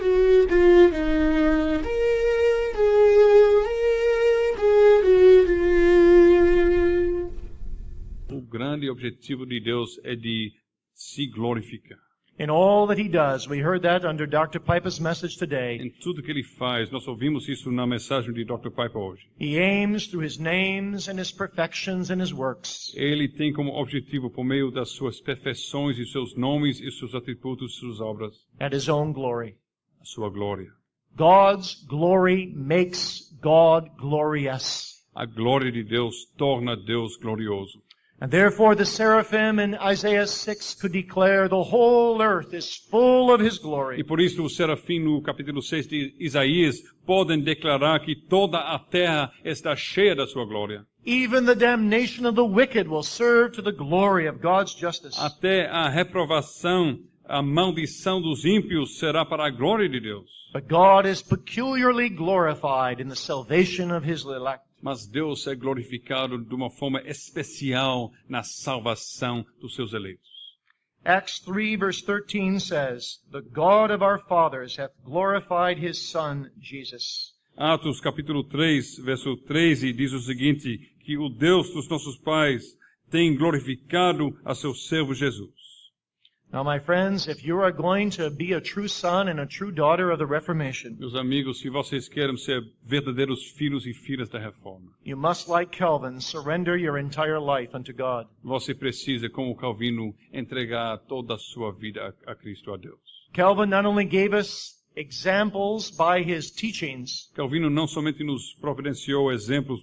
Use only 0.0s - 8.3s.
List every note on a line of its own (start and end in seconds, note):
0.00 0.45 F#4
0.50 0.91 F4
0.91 1.82 D#4
1.83 2.74 A#4
2.74 3.65 G#4
3.65 4.56 A#4
4.57 5.02 G#4
5.02 5.46 F#4
5.46 7.28 F4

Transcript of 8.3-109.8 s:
O grande objetivo de Deus é de se glorificar. In all that he does, we heard that under Dr. Piper's message today. Em tudo que ele faz, nós ouvimos isso na mensagem de Dr. Piper hoje. He aims through his names and his perfections and his works Ele tem como objetivo, por meio das suas perfeições e seus nomes e seus atributos, suas obras, at his own glory. a sua glória. God's glory makes God glorious. A glória de Deus torna Deus glorioso. And therefore the seraphim in Isaiah 6 could declare the whole earth is full of his E glory. por isso o serafim no capítulo 6 de Isaías podem declarar que toda a terra está cheia da sua glória. Even the damnation of the wicked will serve to the glory of God's justice. Até a reprovação, a maldição dos ímpios será para a glória de Deus. But God is peculiarly glorified in the salvation of his elect. Mas Deus é glorificado de uma forma especial na salvação dos seus eleitos. Acts 3 verse 13 says, The God of our fathers hath glorified his son, Jesus. Atos capítulo 3, verso 13 diz o seguinte, que o Deus dos nossos pais tem glorificado a seu servo Jesus. Now, my friends, if you are going to be a true son and a true daughter of the Reformation, Meus amigos, se vocês querem ser verdadeiros filhos e filhas da reforma, you must, like Calvin, surrender your entire life unto God. você precisa, como Calvino, entregar toda a sua vida a, a Cristo, a Deus. Calvin not only gave us examples by his teachings, Calvino não somente nos providenciou exemplos